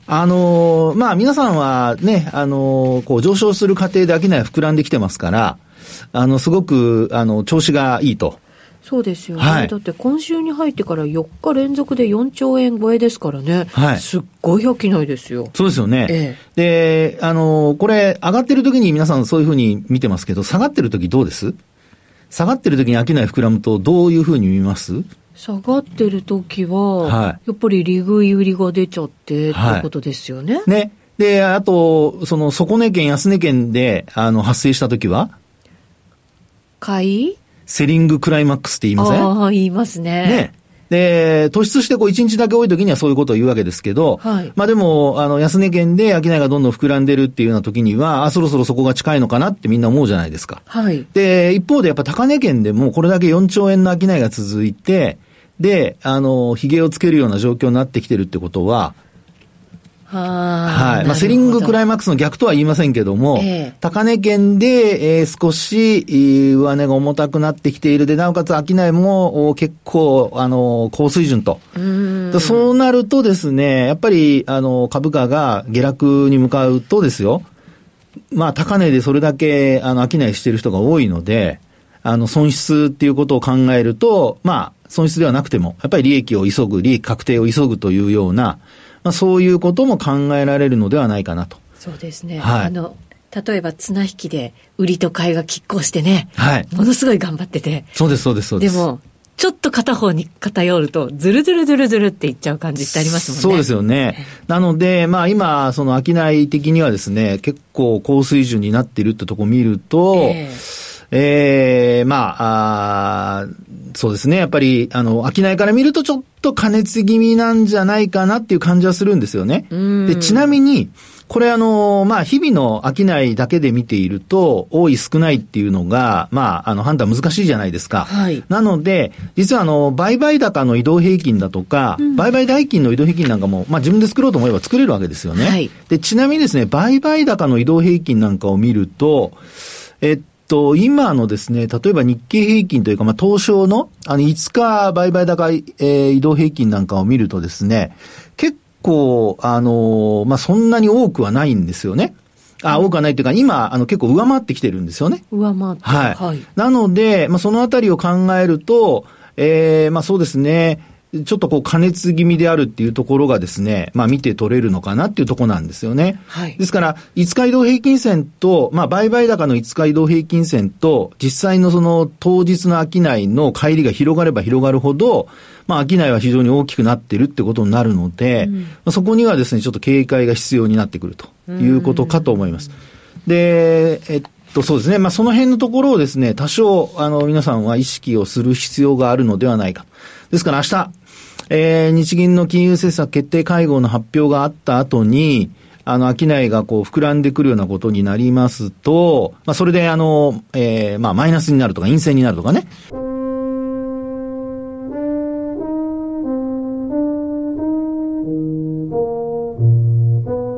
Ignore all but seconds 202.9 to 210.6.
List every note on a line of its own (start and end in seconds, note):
202.92 204.90 C4
204.90 205.57 D4
205.59 206.23 D#4
206.23 206.89 C4
206.89 207.56 D4
207.57 208.23 D#4
208.23 208.89 D#3
208.91 209.57 A#3
209.58 210.25 A#2
210.26 210.58 B3